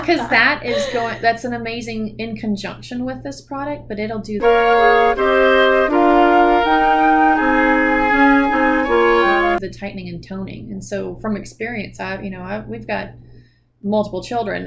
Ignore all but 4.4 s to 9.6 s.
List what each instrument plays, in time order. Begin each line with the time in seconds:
4.40 bassoon A#3, clarinet A#4, oboe C#5, flute F5
4.77 clarinet G#4
5.15 bassoon C4, clarinet G4, oboe C5, flute D#5
5.87 bassoon D4, clarinet F4, oboe A#4
5.93 flute F5
6.64 bassoon D#4, clarinet D#4, flute G5
7.36 bassoon C4, oboe G#4, flute G#5
8.09 clarinet C#4, bassoon C#4
8.48 bassoon C4, clarinet D#4
8.83 bassoon A#3, clarinet F4, oboe C#5
9.21 bassoon G#3, flute G5
9.41 flute F5